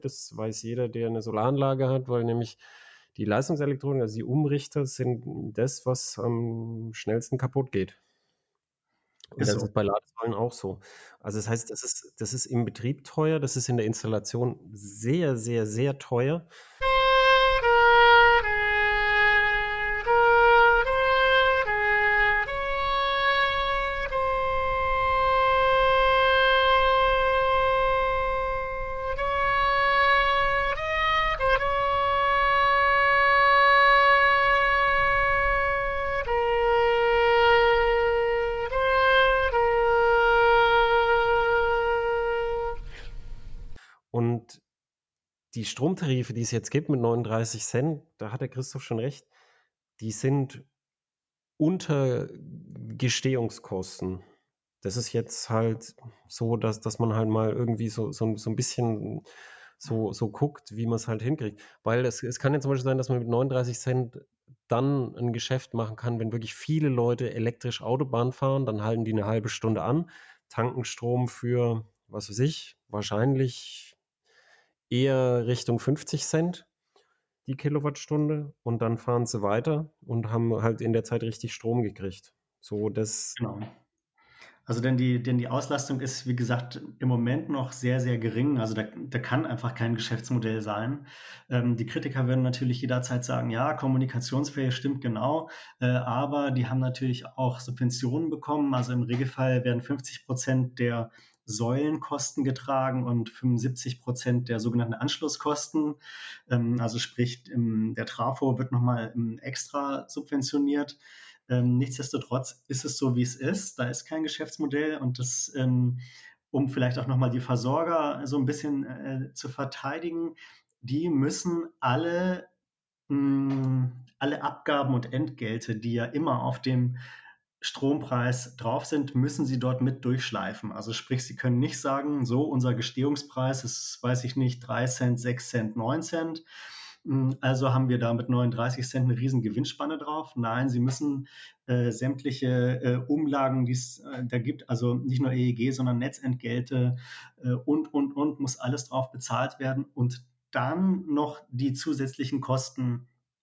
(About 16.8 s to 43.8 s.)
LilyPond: \new Staff \with { instrumentName = "oboe" } { \time 4/4 \tempo 4 = 74 c''4 ais'4 gis'2 | ais'4 c''4 gis'4 cis''4~ | cis''4 c''2.~ | c''2.~ c''16 cis''8.~ |
cis''4~ cis''16 dis''8. c''16 cis''4.~ cis''16~ | cis''1 | ais'2. c''4 | ais'1 | }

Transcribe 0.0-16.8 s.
Das weiß jeder, der eine Solaranlage hat, weil nämlich die Leistungselektronik, also die Umrichter, sind das, was am schnellsten kaputt geht. Und das ist bei Ladesäulen auch so. Also das heißt, das ist, das ist im Betrieb teuer, das ist in der Installation sehr, sehr, sehr teuer.